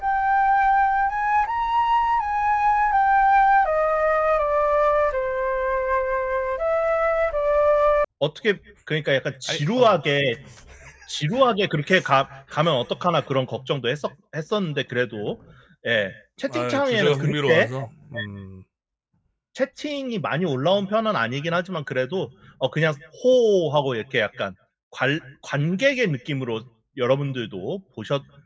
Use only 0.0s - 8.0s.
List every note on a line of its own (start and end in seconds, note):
0.00 1.09 G5
1.09 1.45 G#5
1.46 2.19 A#5
2.20 2.92 G#5
2.92 3.65 G5
3.65 4.38 D#5
4.38 5.11 D5
5.12 6.58 C5
6.58 7.31 E5
7.32 8.05 D5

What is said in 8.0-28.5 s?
어떻게, 그러니까 약간 지루하게, 지루하게 그렇게 가, 가면 어떡하나 그런 걱정도 했었, 했었는데, 그래도, 예, 아, 채팅창에는 그렇게 흥미로워서. 음. 채팅이 많이 올라온 편은 아니긴 하지만, 그래도, 어, 그냥 호 하고 이렇게 약간 관, 관객의 느낌으로 여러분들도 보셨,